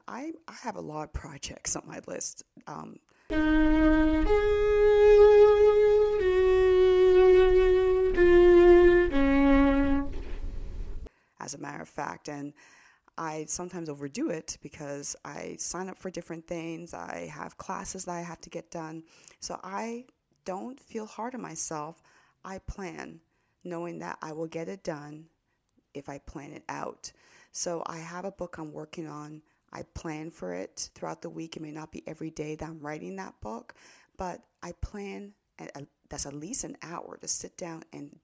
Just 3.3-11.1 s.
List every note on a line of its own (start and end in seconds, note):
3.30 4.25 D#4
4.25 6.19 G#4
6.19 8.13 F#4
8.15 9.10 F4
9.10 10.07 C#4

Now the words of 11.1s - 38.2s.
as a matter of fact, and I sometimes overdo it because I sign up for different things. I have classes that I have to get done. So I don't feel hard on myself. I plan knowing that I will get it done if I plan it out. So I have a book I'm working on. I plan for it throughout the week. It may not be every day that I'm writing that book, but I plan at, that's at least an hour to sit down and